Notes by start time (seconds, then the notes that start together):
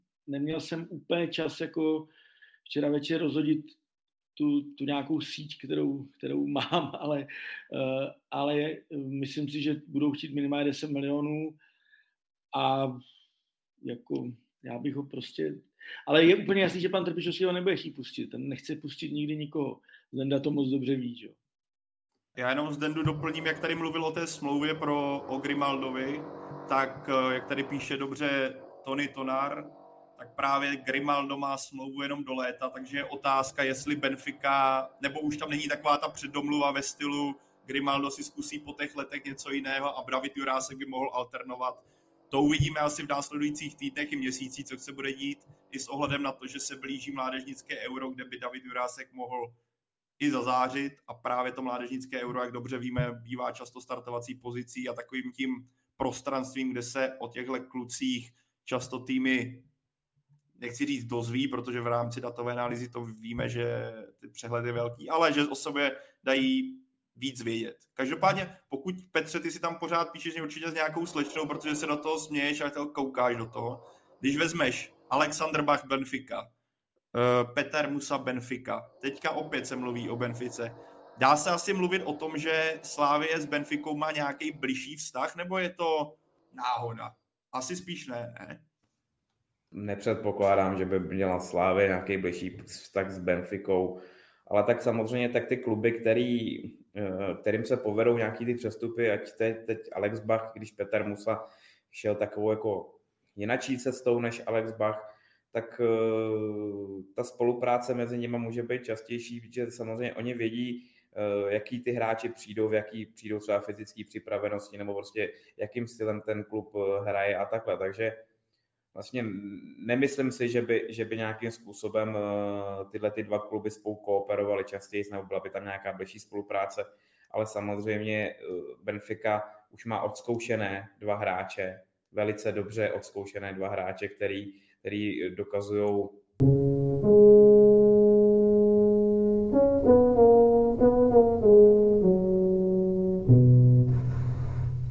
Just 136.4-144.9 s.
136.40 C#3
137.02 G#3
139.52 C#4
139.85 B3
140.15 A#3
140.79 B3
141.10 A#3
141.41 G#3
142.01 F#3
143.28 B2